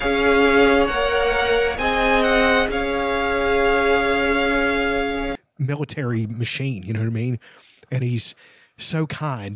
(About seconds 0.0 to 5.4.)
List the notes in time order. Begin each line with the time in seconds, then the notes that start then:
0.00 C#4 G#4 C#5 F5
0.86 A#3 A#4 F#5
1.78 C4 G#4 D#5 G#5
2.22 F#5
2.68 C#4 C#5 F5